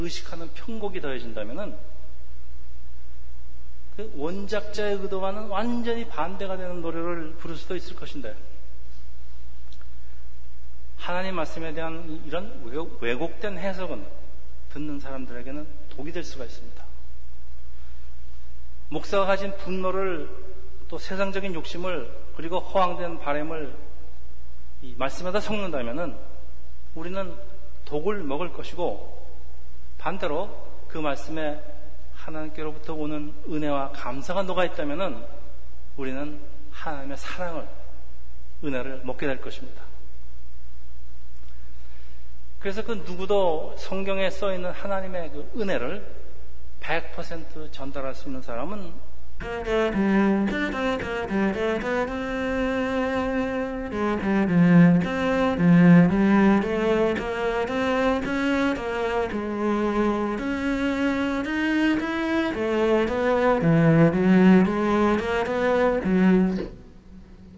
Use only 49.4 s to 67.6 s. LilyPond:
\new Staff \with { instrumentName = "cello" } { \time 4/4 \tempo 4 = 112 ais8 a8 g4 d'8 c'8 ais8 g8 | a8 b8 c'2.~ | c'8 gis8 g8 f4 c'4 f8~ | f8 g4 a4 ais4 c'8~ |
c'8 cis'4 ais4 gis4.~ | gis8 cis'2 dis'4 e'8~ | e'8 a4 b4 e4 fis8~ | fis8 gis4 ais8 b4 fis4 | }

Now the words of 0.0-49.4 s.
의식하는 편곡이 더해진다면은 그 원작자의 의도와는 완전히 반대가 되는 노래를 부를 수도 있을 것인데 하나님 말씀에 대한 이런 왜곡된 해석은 듣는 사람들에게는 독이 될 수가 있습니다. 목사가 가진 분노를 또 세상적인 욕심을 그리고 허황된 바램을 이 말씀에다 섞는다면은 우리는 독을 먹을 것이고 반대로 그 말씀에 하나님께로부터 오는 은혜와 감사가 녹아 있다면은 우리는 하나님의 사랑을 은혜를 먹게 될 것입니다. 그래서 그 누구도 성경에 써 있는 하나님의 그 은혜를 100% 전달할 수 있는 사람은